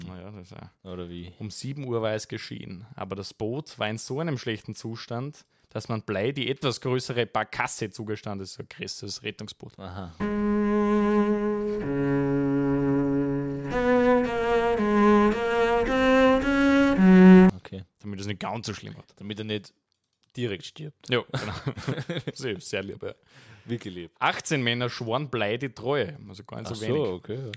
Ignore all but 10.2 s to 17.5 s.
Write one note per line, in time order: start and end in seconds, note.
10.20 11.81 G#3
11.83 13.71 C#3
13.71 14.25 B3
14.25 14.78 A#3
14.78 15.32 G#3
15.32 15.86 A#3
15.87 16.41 C4
16.42 16.96 C#4
16.96 17.49 F#3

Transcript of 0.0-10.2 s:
Naja, das, äh, Oder wie? um 7 Uhr war es geschehen, aber das Boot war in so einem schlechten Zustand, dass man Blei die etwas größere Barkasse zugestand, das ist so ein größeres Rettungsboot, Aha,